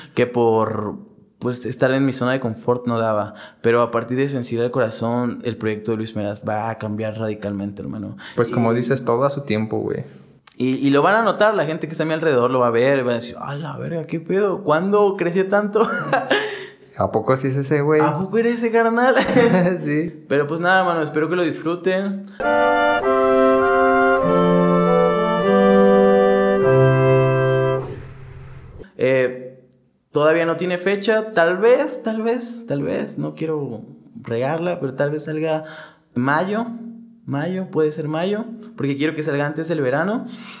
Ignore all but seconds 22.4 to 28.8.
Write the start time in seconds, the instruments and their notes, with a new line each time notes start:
22.40 double bass B3, trombone D4, clarinet D5 F5
23.01 double bass C4, trombone C4, clarinet G4 E5
23.59 clarinet F5
24.19 double bass F3, clarinet A4 D5
24.83 trombone B3
25.14 trombone A3
25.42 double bass G3, trombone B3, clarinet G4
26.61 double bass C3, trombone E4, clarinet C5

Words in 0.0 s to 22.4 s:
que por pues estar en mi zona de confort no daba. Pero a partir de Sensible al Corazón, el proyecto de Luis Meraz va a cambiar radicalmente, hermano. Pues como y, dices, todo a su tiempo, güey. Y, y, lo van a notar, la gente que está a mi alrededor lo va a ver, va a decir, a la verga, ¿qué pedo? ¿Cuándo creció tanto? ¿A poco sí es ese, güey? ¿A poco eres ese carnal? sí. Pero pues nada, hermano, espero que lo disfruten.